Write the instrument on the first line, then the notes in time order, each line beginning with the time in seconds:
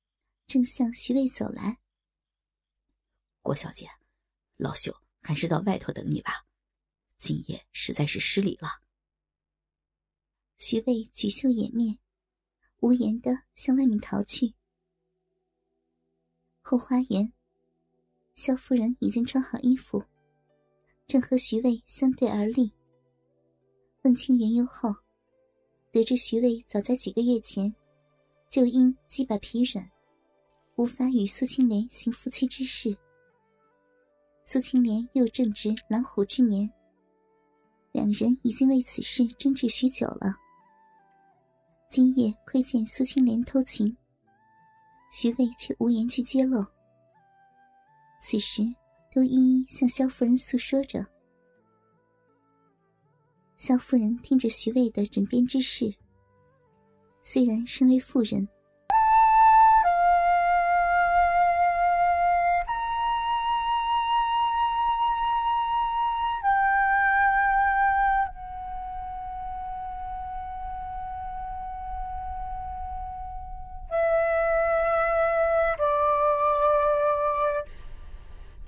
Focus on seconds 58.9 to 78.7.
flute
58.90 A5
59.83 F5
62.66 A#5
66.41 G5
68.27 F#5
73.89 E5
75.77 D5